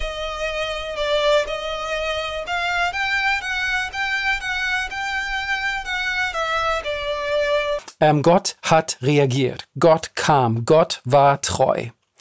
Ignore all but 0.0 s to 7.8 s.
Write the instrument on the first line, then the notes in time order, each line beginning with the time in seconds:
violin
0.00 D#5
0.96 D5
1.47 D#5
2.46 F5
2.92 G5
3.41 F#5
3.92 G5
4.40 F#5
4.90 G5
5.84 F#5
6.33 E5
6.84 D5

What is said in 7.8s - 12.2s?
ähm, Gott hat reagiert, Gott kam, Gott war treu.